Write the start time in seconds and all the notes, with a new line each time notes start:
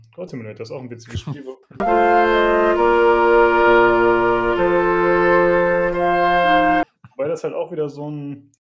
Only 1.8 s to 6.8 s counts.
1.80 A3 F5
1.86 F4 C5
2.31 D#5
2.76 A#3 A#4 D5
3.64 A#2
4.56 F3 A4 C5
5.93 C5 F5
6.42 D#4